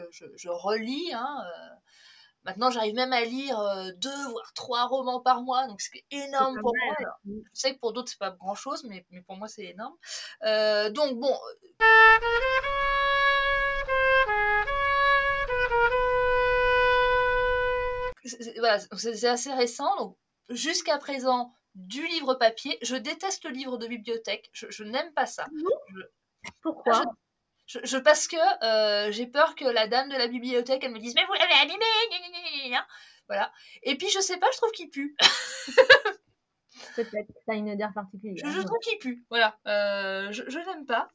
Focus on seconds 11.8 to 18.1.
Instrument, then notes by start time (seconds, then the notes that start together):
oboe
11.80 A4
12.21 A#4
12.40 C5
12.62 C#5
13.87 C5
14.26 G#4
14.66 C#5
15.48 B4
15.70 A#4
15.89 B4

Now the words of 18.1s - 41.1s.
voilà, c'est assez récent. Donc, jusqu'à présent, du livre papier. Je déteste le livre de bibliothèque. Je, n'aime pas ça. Pourquoi je, parce que euh, j'ai peur que la dame de la bibliothèque, elle me dise, mais vous l'avez abîmé Voilà. Et puis, je sais pas, je trouve qu'il pue. Peut-être, a une odeur particulière. Je, trouve qu'il pue, voilà. Euh, je, n'aime pas.